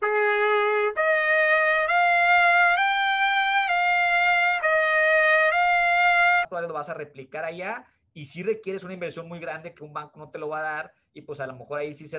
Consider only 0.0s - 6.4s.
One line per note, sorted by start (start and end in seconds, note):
0.02 0.94 G#4
0.96 1.87 D#5
1.87 2.77 F5
2.77 3.68 G5
3.68 4.60 F5
4.62 5.51 D#5
5.51 6.44 F5